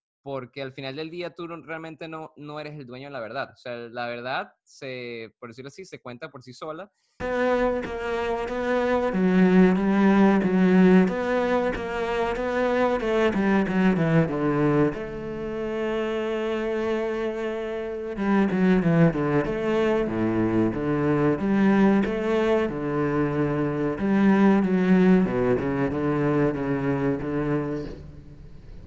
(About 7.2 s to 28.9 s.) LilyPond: \new Staff \with { instrumentName = "cello" } { \time 4/4 \tempo 4 = 93 b4 ais4 b4 fis4 | g4 fis4 b4 ais4 | b4 a8 g8 fis8 e8 d4 | a1~ |
a4 g8 fis8 e8 d8 a4 | a,4 d4 g4 a4 | d2 g4 fis4 | b,8 cis8 d4 cis4 d4 | }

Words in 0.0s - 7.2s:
porque al final del día tú realmente no, no eres el dueño de la verdad. O sea, la verdad, se, por decirlo así, se cuenta por sí sola